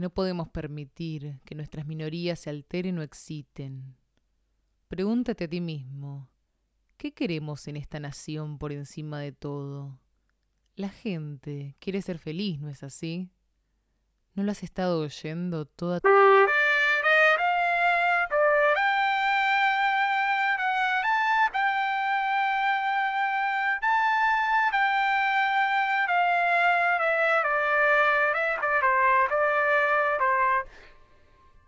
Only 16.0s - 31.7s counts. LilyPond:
\new Staff \with { instrumentName = "trumpet" } { \time 4/4 \tempo 4 = 131 g'4 d''4~ d''16 dis''8. f''4~ | f''4 d''4 g''2~ | g''2 fis''4 a''4 | g''1~ |
g''4 a''2 g''4~ | g''2 f''2 | e''4 d''2 e''8 d''8 | c''4 d''2 c''4 | }